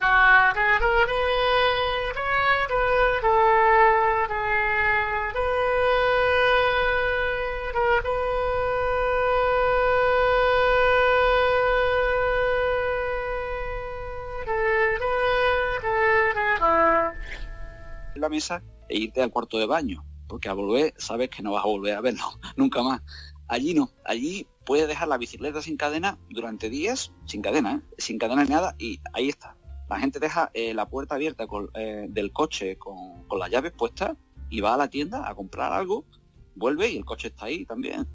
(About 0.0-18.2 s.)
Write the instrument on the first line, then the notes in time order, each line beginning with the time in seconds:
oboe
0.00 F#4
0.54 G#4
0.80 A#4
1.06 B4
2.15 C#5
2.69 B4
3.22 A4
4.28 G#4
5.34 B4
7.74 A#4
8.04 B4
14.46 A4
15.00 B4
15.83 A4
16.34 G#4
16.59 E4